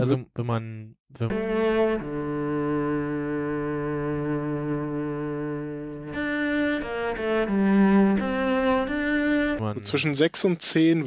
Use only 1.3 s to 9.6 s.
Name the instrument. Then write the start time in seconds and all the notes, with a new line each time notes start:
cello
1.30 A3
2.00 D3
6.13 D4
6.81 A#3
7.16 A3
7.47 G3
8.19 C4
8.87 D4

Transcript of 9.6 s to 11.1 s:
man Zwischen sechs und zehn